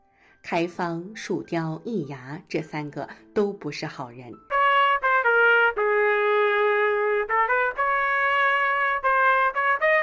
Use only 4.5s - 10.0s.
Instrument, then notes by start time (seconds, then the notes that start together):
trumpet
4.50 C#5
5.02 C5
5.24 A#4
5.77 G#4
7.28 A4
7.48 B4
7.77 C#5
9.03 C5
9.54 C#5
9.80 D#5